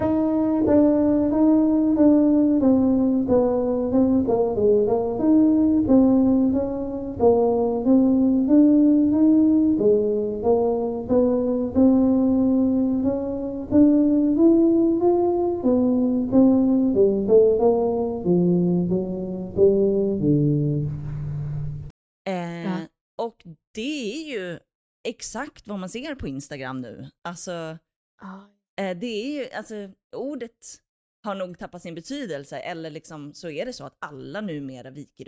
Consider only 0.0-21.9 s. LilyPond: \new Staff \with { instrumentName = "tuba" } { \time 4/4 \tempo 4 = 92 dis'4 d'4 dis'4 d'4 | c'4 b4 c'8 ais8 gis8 ais8 | dis'4 c'4 cis'4 ais4 | c'4 d'4 dis'4 gis4 |
ais4 b4 c'2 | cis'4 d'4 e'4 f'4 | b4 c'4 g8 a8 ais4 | f4 fis4 g4 d4 | }